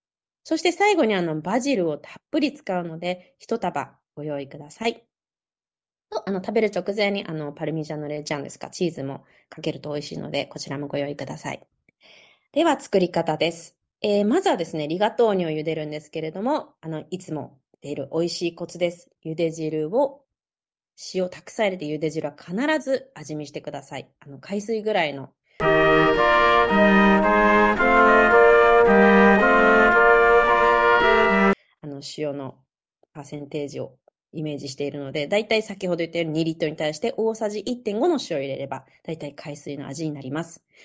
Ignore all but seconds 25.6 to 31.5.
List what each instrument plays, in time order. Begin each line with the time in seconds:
25.60 cello D#3, trombone G4, oboe A#4, trumpet D#5
26.15 cello A#3, trombone F4, trumpet D5
26.67 cello G3, trombone D#4, trumpet D#5
27.22 cello G#3, oboe G#4, trumpet C5
27.76 cello A3, trombone C4, oboe F4, trumpet F5
28.06 trumpet D#5
28.29 trombone A#3, cello A#3, trumpet D5
28.84 cello G3, oboe G4, trumpet D#5
29.39 cello A3, trombone C4, oboe F4
29.92 trombone A#3, cello A#3, trumpet D5
30.45 trombone F4, oboe A#4
31.01 cello A3, trombone G4, trumpet E5
31.29 cello G3